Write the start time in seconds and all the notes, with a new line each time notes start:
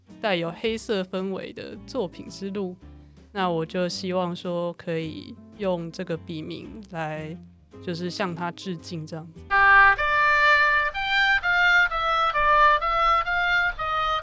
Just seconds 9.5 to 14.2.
9.50 G4
9.97 D5
10.93 G5
11.42 F5
11.90 E5
12.33 D5
12.80 E5
13.25 F5
13.78 D#5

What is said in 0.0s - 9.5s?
带有黑色氛围的作品之路，那我就希望说可以用这个笔名来。就是向他致敬这样子。